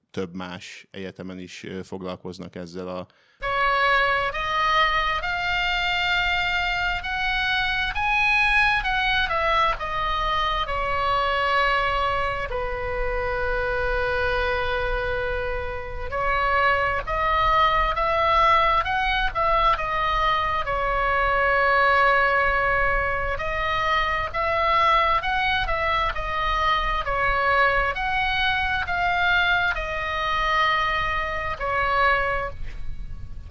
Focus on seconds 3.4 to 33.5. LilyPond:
\new Staff \with { instrumentName = "oboe" } { \time 4/4 \tempo 4 = 66 cis''4 dis''4 f''2 | fis''4 gis''4 fis''8 e''8 dis''4 | cis''2 b'2~ | b'2 cis''4 dis''4 |
e''4 fis''8 e''8 dis''4 cis''4~ | cis''2 dis''4 e''4 | fis''8 e''8 dis''4 cis''4 fis''4 | f''4 dis''2 cis''4 | }